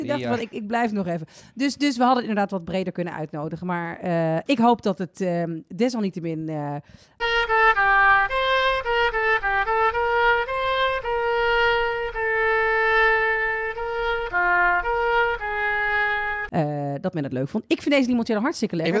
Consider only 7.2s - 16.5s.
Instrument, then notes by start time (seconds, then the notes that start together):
oboe
7.20 A#4
7.48 A4
7.75 G4
8.29 C5
8.84 A#4
9.12 A4
9.42 G4
9.65 A4
9.92 A#4
10.47 C5
11.03 A#4
12.13 A4
13.75 A#4
14.31 F4
14.83 A#4
15.39 G#4